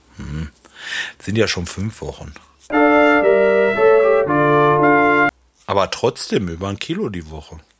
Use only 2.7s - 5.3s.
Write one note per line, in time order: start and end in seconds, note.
2.70 3.21 D4
2.70 3.23 A4
2.70 3.75 D5
2.70 3.22 F5
3.21 3.72 G3
3.21 3.75 A#4
3.21 4.26 E5
3.75 4.25 A3
3.75 4.01 A4
3.75 4.26 C#5
4.03 4.27 G4
4.25 4.77 D3
4.25 5.29 F4
4.25 5.29 A4
4.25 4.79 D5
4.78 5.29 D4
4.78 5.29 F5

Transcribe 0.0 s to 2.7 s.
Hm. Sind ja schon fünf Wochen.